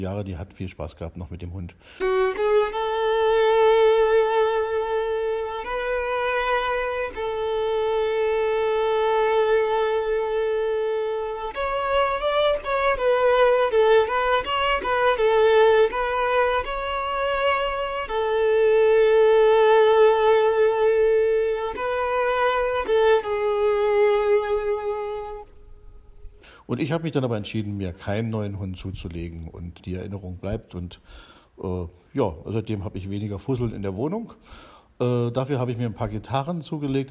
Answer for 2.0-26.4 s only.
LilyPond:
\new Staff \with { instrumentName = "violin" } { \time 4/4 \tempo 4 = 82 fis'8 gis'8 a'2.~ | a'4 b'2 a'4~ | a'1~ | a'4 cis''4 d''8 cis''8 b'4 |
a'8 b'8 cis''8 b'8 a'4 b'4 | cis''2 a'2~ | a'2. b'4~ | b'8 a'8 gis'2. | }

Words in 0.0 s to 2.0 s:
Jahre, die hat viel Spaß gehabt noch mit dem Hund.